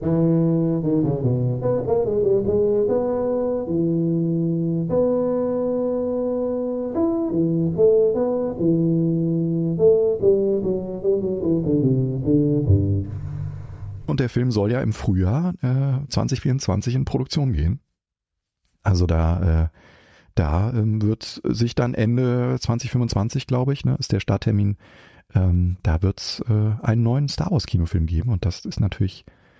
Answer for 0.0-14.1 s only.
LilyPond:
\new Staff \with { instrumentName = "tuba" } { \time 4/4 \tempo 4 = 147 e2 dis8 cis8 b,4 | b8 ais8 gis8 g8 gis4 b4~ | b4 e2. | b1~ |
b4 e'4 e4 a4 | b4 e2. | a4 g4 fis4 g8 fis8 | e8 d8 c4 d4 g,4 | }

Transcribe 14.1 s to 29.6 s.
Und der Film soll ja im Frühjahr äh, 2024 in Produktion gehen. Also da, äh, da ähm, wird sich dann Ende 2025, glaube ich, ne, ist der Starttermin, ähm, da wird es äh, einen neuen Star Wars Kinofilm geben. Und das ist natürlich